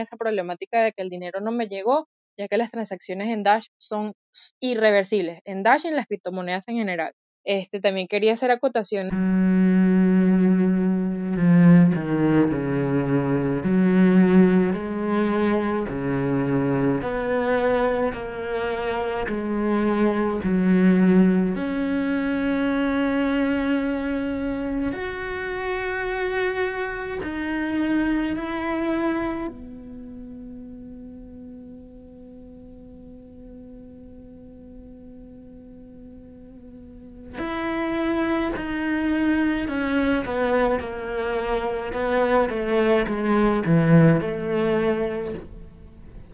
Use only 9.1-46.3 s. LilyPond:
\new Staff \with { instrumentName = "cello" } { \time 4/4 \tempo 4 = 53 fis2 f8 dis8 cis4 | fis4 gis4 cis4 b4 | ais4 gis4 fis4 cis'4~ | cis'2 fis'2 |
dis'4 e'4 b2~ | b1~ | b4 e'4 dis'4 cis'8 b8 | ais4 b8 a8 gis8 e8 a4 | }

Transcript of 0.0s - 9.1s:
esa problemática de que el dinero no me llegó, ya que las transacciones en Dash son irreversibles, en Dash y en las criptomonedas en general. Este, también quería hacer acotación